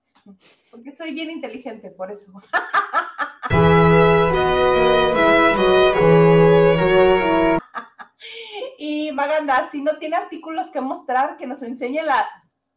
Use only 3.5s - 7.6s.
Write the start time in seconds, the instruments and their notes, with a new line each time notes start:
3.50 double bass E3, horn G#4, flute B4, violin E5
4.30 double bass B3, horn F#4, violin D#5
4.73 double bass A#3
5.14 double bass G#3, horn E4, violin E5
5.55 double bass F#3, horn F#4, violin D#5
5.93 horn G#4, violin C#5
5.99 double bass E3
6.77 double bass F#3, horn F#4, flute A#4
7.20 horn E4